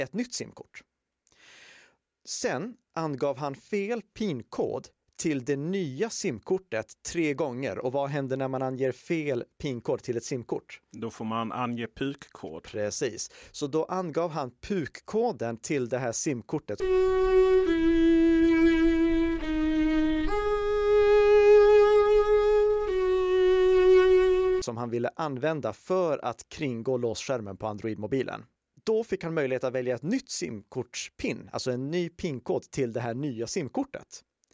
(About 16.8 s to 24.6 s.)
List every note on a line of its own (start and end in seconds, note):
16.80 17.66 F#4
17.66 19.40 E4
19.41 20.27 D#4
20.27 22.88 G#4
22.88 24.61 F#4